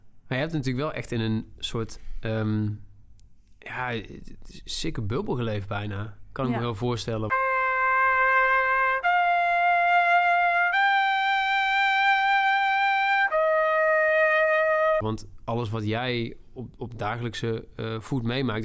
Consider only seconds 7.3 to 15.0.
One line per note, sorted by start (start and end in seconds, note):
7.30 9.01 C5
9.03 10.72 F5
10.72 13.29 G5
13.30 15.01 D#5